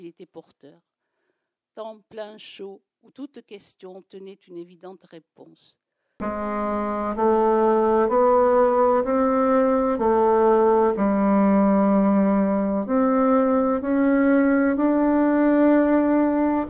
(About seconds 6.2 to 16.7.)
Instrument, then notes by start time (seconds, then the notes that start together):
bassoon
6.20 G#3
7.16 A3
8.08 B3
9.04 C4
9.98 A3
10.96 G3
12.86 C4
13.81 C#4
14.76 D4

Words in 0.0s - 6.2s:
était porteur, tant plein chaud où toute question obtenait une évidente réponse,